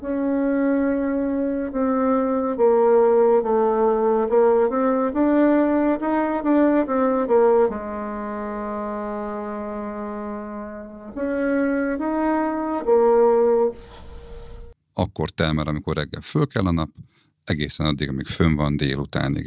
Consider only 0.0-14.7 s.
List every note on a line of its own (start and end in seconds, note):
0.00 1.71 C#4
1.71 2.57 C4
2.57 3.42 A#3
3.42 4.28 A3
4.29 4.69 A#3
4.69 5.12 C4
5.13 5.99 D4
6.00 6.43 D#4
6.43 6.86 D4
6.86 7.27 C4
7.27 7.69 A#3
7.69 11.12 G#3
11.15 11.98 C#4
11.98 12.84 D#4
12.85 13.71 A#3